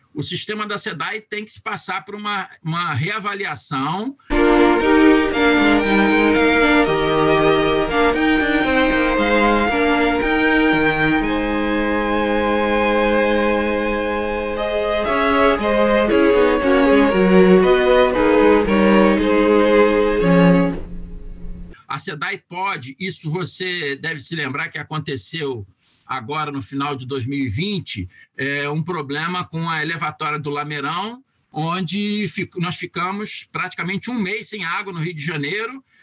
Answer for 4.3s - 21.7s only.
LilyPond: <<
  \new Staff \with { instrumentName = "violin" } { \time 4/4 \tempo 4 = 117 ais'2 f''4 g''4 | f''4 dis''2 f''8 g''8~ | g''4. f''2 g''8~ | g''4. gis''2~ gis''8~ |
gis''1 | dis''4 e''4 dis''4 cis''4~ | cis''2 dis''4 b'4 | cis''4 c''2 cis''4 | }
  \new Staff \with { instrumentName = "violin" } { \time 4/4 f'4 g'4 ais'2~ | ais'1~ | ais'8 c''2 ais'4.~ | ais'4. c''2~ c''8~ |
c''1~ | c''4 cis''4 c''4 gis'4 | fis'8 gis'8 ais'4 b'4 dis'4 | ais'4 gis'2. | }
  \new Staff \with { instrumentName = "viola" } { \time 4/4 d'4 dis'4 d'4 dis'4~ | dis'8 d'8 g'2 d'8 dis'8~ | dis'2~ dis'8 d'4 dis'8~ | dis'1~ |
dis'1 | gis'2. e'8 dis'8 | cis'4 fis'2 gis'4 | dis'2. cis'4 | }
  \new Staff \with { instrumentName = "cello" } { \time 4/4 ais4 dis'4 ais8 gis8 g8 gis8 | ais4 dis2 ais8 dis'8 | d'8 c'8 ais8 gis4 ais4 dis'8~ | dis'8 dis4 gis2~ gis8~ |
gis1~ | gis4 cis'4 gis4 cis'8 b8 | ais8 gis8 fis4 b4 ais8 gis8 | g4 gis2 f4 | }
>>